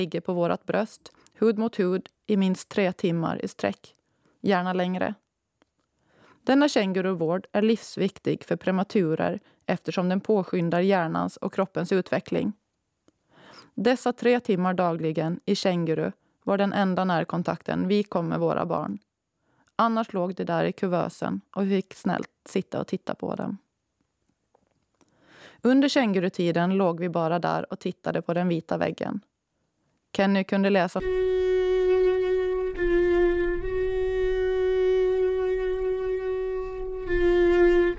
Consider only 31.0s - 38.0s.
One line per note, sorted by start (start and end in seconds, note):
31.00 32.74 F#4
32.76 33.61 F4
33.61 37.07 F#4
37.07 37.94 F4